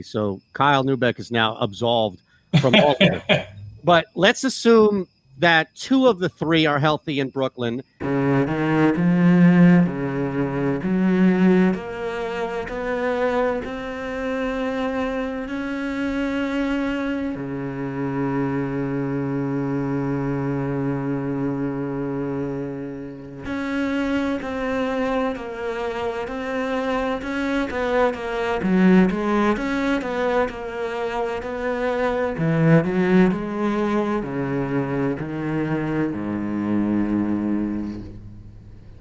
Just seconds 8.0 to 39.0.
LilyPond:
\new Staff \with { instrumentName = "cello" } { \time 4/4 \tempo 4 = 64 cis8 dis8 f4 cis4 fis4 | ais4 b4 c'2 | cis'2 cis2~ | cis1~ |
cis8 cis'4 c'4 ais4 c'8~ | c'8 cis'8 b8 ais8 fis8 gis8 cis'8 b8 | ais4 b4 e8 fis8 gis4 | cis4 dis4 gis,2 | }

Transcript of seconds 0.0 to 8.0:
So Kyle Neubeck is now absolved from all of it. But let's assume that two of the three are healthy in Brooklyn,